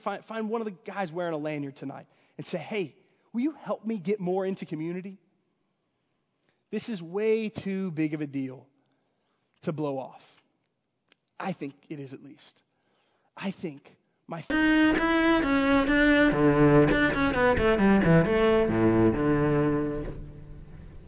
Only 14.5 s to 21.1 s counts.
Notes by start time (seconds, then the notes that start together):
14.50 D#4
14.98 E4
15.42 C#4
15.87 D4
16.32 D3
16.90 D4
17.13 C#4
17.34 B3
17.57 A3
17.78 G3
18.04 E3
18.25 A3
18.68 A2
19.13 D3